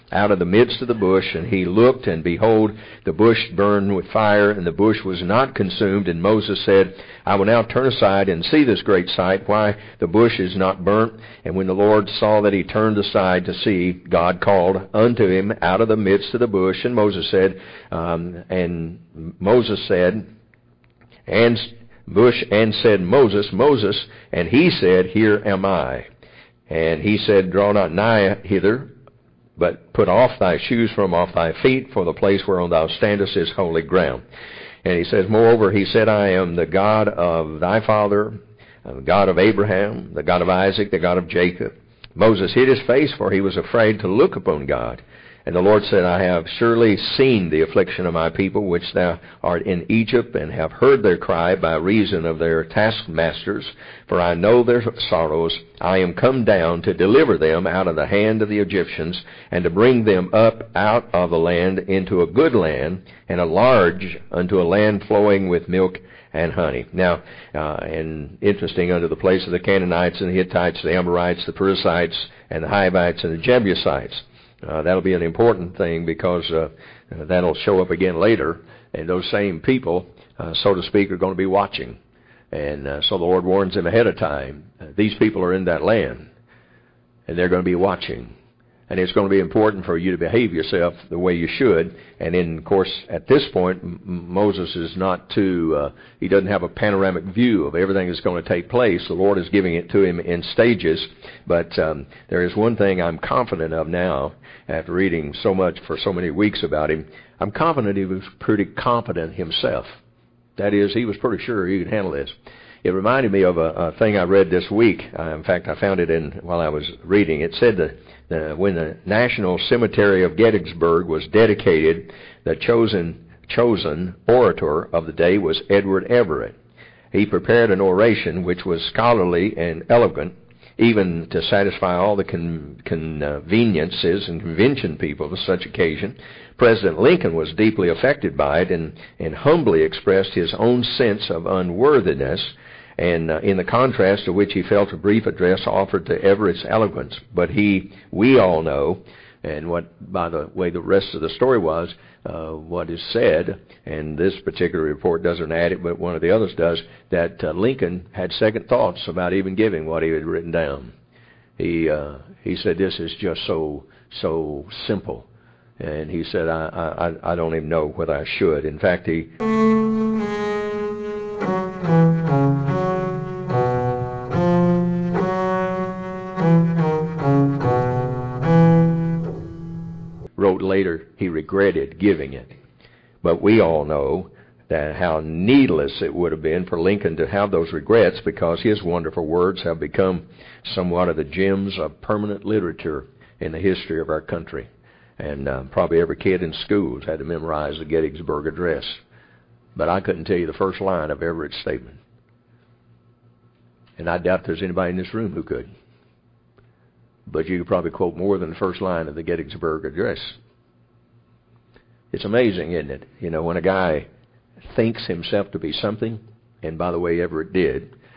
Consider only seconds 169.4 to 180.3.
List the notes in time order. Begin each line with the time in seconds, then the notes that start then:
169.40 A3
170.18 G#3
171.44 F#3
171.86 E3
172.27 C#3
172.68 F#3
173.51 B2
174.34 F3
175.19 F#3
176.40 E3
176.79 D#3
177.20 C#3
177.63 B2
178.43 E3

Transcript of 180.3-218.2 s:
wrote later he regretted giving it. But we all know that how needless it would have been for Lincoln to have those regrets because his wonderful words have become somewhat of the gems of permanent literature in the history of our country. And uh, probably every kid in schools had to memorize the Gettysburg Address. But I couldn't tell you the first line of Everett's statement. And I doubt there's anybody in this room who could. But you could probably quote more than the first line of the Gettysburg Address. It's amazing, isn't it? You know, when a guy thinks himself to be something, and by the way, Everett did.